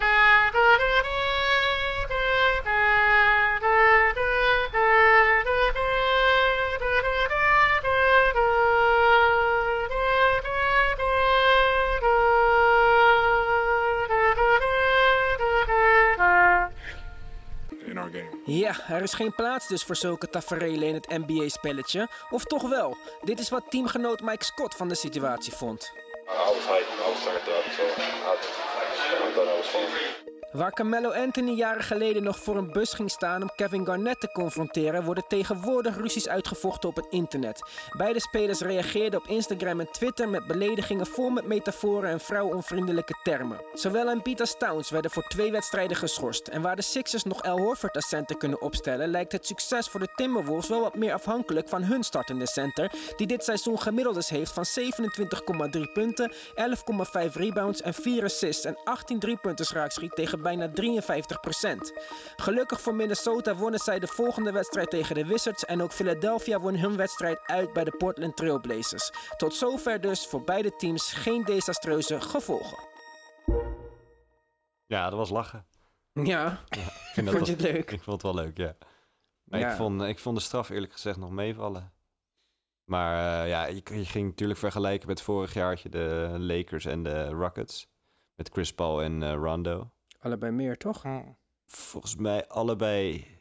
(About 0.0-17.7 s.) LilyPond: \new Staff \with { instrumentName = "oboe" } { \time 4/4 \tempo 4 = 115 gis'4 ais'8 c''8 cis''2 | c''4 gis'2 a'4 | b'4 a'4. b'8 c''4~ | c''4 b'8 c''8 d''4 c''4 |
ais'2. c''4 | cis''4 c''2 ais'4~ | ais'2. a'8 ais'8 | c''4. ais'8 a'4 f'4 | }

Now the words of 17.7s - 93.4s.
in our game. Ja, er is geen plaats dus voor zulke taferelen in het NBA-spelletje. Of toch wel? Dit is wat teamgenoot Mike Scott van de situatie vond. I was hyped. I was turned up, so I, I thought that was fun. Waar Carmelo Anthony jaren geleden nog voor een bus ging staan om Kevin Garnett te confronteren, worden tegenwoordig ruzies uitgevochten op het internet. Beide spelers reageerden op Instagram en Twitter met beledigingen vol met metaforen en vrouwonvriendelijke termen. Zowel Embiid als Towns werden voor twee wedstrijden geschorst. En waar de Sixers nog Al Horford als center kunnen opstellen, lijkt het succes voor de Timberwolves wel wat meer afhankelijk van hun startende center, die dit seizoen gemiddeldes heeft van 27,3 punten, 11,5 rebounds en 4 assists en 18 driepunters raakschiet tegen bijna 53%. Gelukkig voor Minnesota wonnen zij de volgende wedstrijd tegen de Wizards en ook Philadelphia won hun wedstrijd uit bij de Portland Trail Blazers. Tot zover dus voor beide teams geen desastreuze gevolgen. Ja, dat was lachen. Ja, Ik vind dat vond je wel- het leuk? Ik vond het wel leuk, ja. Maar Ja. ik, vond, ik vond de straf eerlijk gezegd nog meevallen. Maar eh, ja, je, je ging natuurlijk vergelijken met vorig jaar had je de Lakers en de Rockets. Met Chris Paul en eh, Rondo. Allebei meer toch? Volgens mij allebei.